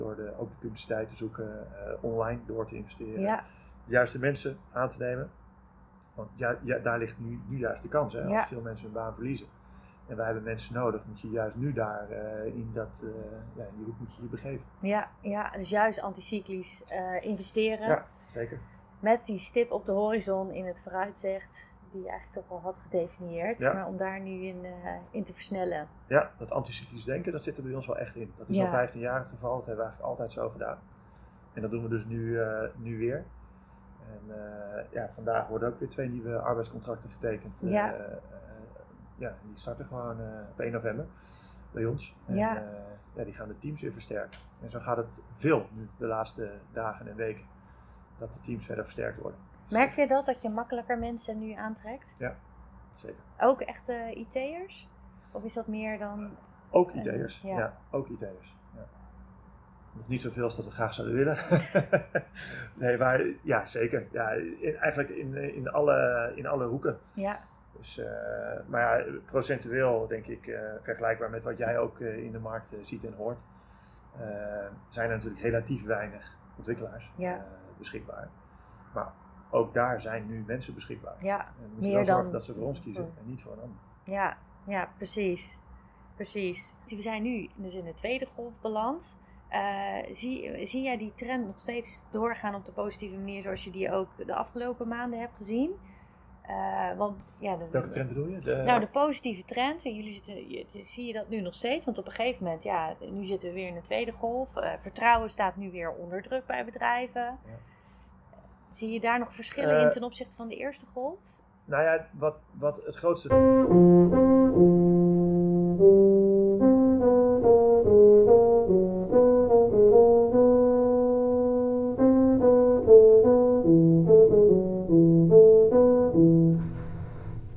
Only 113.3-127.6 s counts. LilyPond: \new Staff \with { instrumentName = "tuba" } { \time 4/4 \tempo 4 = 145 c'4 f4 c'4 f4~ | f2 g2 | c'4 b4 ais4 gis4 | ais4 fis4 b4 ais8 gis8 |
ais4 b2.~ | b4 c'4 b4 a4 | b4 e4 a8 gis8 fis4 | e4 a4 b4 e4 | }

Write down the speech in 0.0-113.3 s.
door de, ook de publiciteit te zoeken, uh, online door te investeren. Ja. De juiste mensen aan te nemen. Want ja, ja daar ligt nu, nu juist de kans. Hè, als veel mensen hun baan verliezen. En wij hebben mensen nodig, moet je juist nu daar uh, in, dat, uh, ja, in die hoek moet je je begeven. Ja, ja dus juist anticyclisch investeren. Ja, zeker. Met die stip op de horizon in het vooruitzicht die je eigenlijk toch al had gedefinieerd, maar om daar nu in, uh, in te versnellen. Ja, dat anticyclisch denken, dat zit er bij ons wel echt in. Dat is al 15 jaar het geval, dat hebben we eigenlijk altijd zo gedaan. En dat doen we dus nu, uh, nu weer. En uh, ja, vandaag worden ook weer twee nieuwe arbeidscontracten getekend. Ja. ja, die starten gewoon op 1 november bij ons. En, ja. ja, die gaan de teams weer versterken. En zo gaat het veel nu de laatste dagen en weken. Dat de teams verder versterkt worden. Merk je dat, dat je makkelijker mensen nu aantrekt? Ja, zeker. Ook echte IT'ers? Of is dat meer dan... Ook IT'ers, ja. ja. Ook IT'ers. Ja. Nog niet zoveel als dat we graag zouden willen. nee, maar ja, zeker. Ja, in, eigenlijk in, in, alle, in alle hoeken. Ja. Dus, maar ja, procentueel denk ik, vergelijkbaar met wat jij ook in de markt ziet en hoort, zijn er natuurlijk relatief weinig ontwikkelaars beschikbaar. Maar ook daar zijn nu mensen beschikbaar. Ja, en moet je wel zorgen dat ze voor ons kiezen en niet voor een ander. Ja, ja precies. Precies. We zijn nu dus in de tweede golf beland. Uh, zie, zie jij die trend nog steeds doorgaan op de positieve manier zoals je die ook de afgelopen maanden hebt gezien? Uh, want, ja, de, Welke trend bedoel je? De... Nou, de positieve trend. Jullie zitten, je, zie je dat nu nog steeds? Want op een gegeven moment, ja, nu zitten we weer in de tweede golf. Uh, vertrouwen staat nu weer onder druk bij bedrijven. Ja. Zie je daar nog verschillen in ten opzichte van de eerste golf? Nou ja, wat, wat het grootste